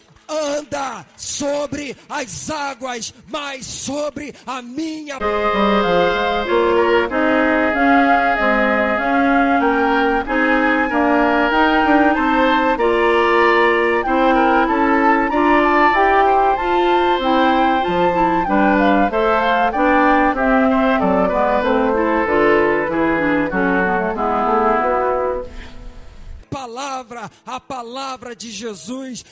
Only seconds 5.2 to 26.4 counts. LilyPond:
<<
  \new Staff \with { instrumentName = "flute" } { \time 4/4 \tempo 4 = 95 dis''4 f''4 cis''4 dis''4 | f''4 dis''4 f''4 g''4 | gis''2 g''4 a''4 | ais''2 g''4 a''4 |
ais''8 a''8 g''4 a''4 g''4 | a''4 g''8 f''8 e''8 f''8 g''4 | e''4 d''4 c''4 b'4~ | b'4 a'4 gis'4 fis'4 | }
  \new Staff \with { instrumentName = "oboe" } { \time 4/4 c''2~ c''8 ais'8 gis'4~ | gis'2. ais'4 | gis'4 ais'2 c''4 | d''2 c''8 ais'8 a'4 |
d''4. c''2~ c''8~ | c''4 b'4 c''4 d''4 | g'8 c''8 a'8 b'4 a'4. | gis'4 fis'4 e'2 | }
  \new Staff \with { instrumentName = "clarinet" } { \time 4/4 gis'2 f'4 dis'4 | cis'4 gis4 cis'2 | dis'4 ais4 dis'2 | f'2 e'2 |
f'4 g'4 f'4 e'4 | f'8 e'8 d'4 a'4 d'4 | c'4. b8 c'8 e'8 f'4 | e'8 d'8 cis'8 b16 a16 b2 | }
  \new Staff \with { instrumentName = "bassoon" } { \time 4/4 gis8 g8 f8 gis8 ais4 c'4 | cis'4 c'4 cis'4 ais4 | c'4 d'4 dis'8 d'8 c'4 | ais2 c'4 cis'4 |
d'4 e'4 f'4 c'4 | f4 g4 a4 b4 | c'4 fis8 gis8 a4 d4 | e4 fis4 gis8 a8 b4 | }
>>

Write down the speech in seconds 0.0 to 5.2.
Anda sobre as águas, mas sobre a minha